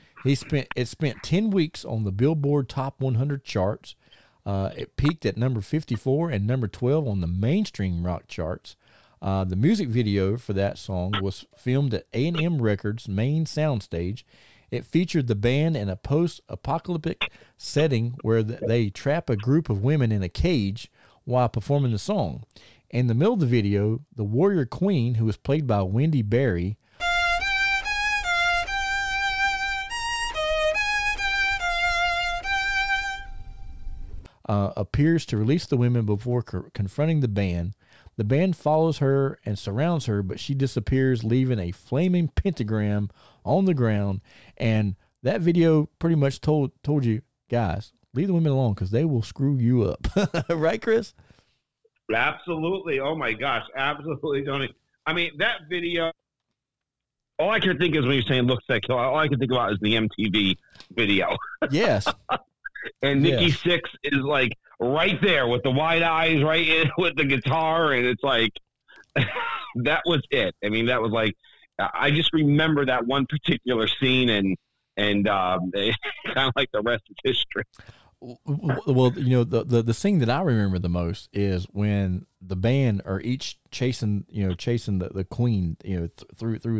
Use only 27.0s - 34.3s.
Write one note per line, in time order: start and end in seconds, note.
27.00 27.40 F5
27.40 27.81 G5
27.85 28.23 G#5
28.23 28.65 F5
28.67 29.89 G5
29.89 30.31 A#5
30.34 30.74 D#5
30.74 31.16 G#5
31.17 31.59 G5
31.59 32.42 F5
32.43 33.26 G5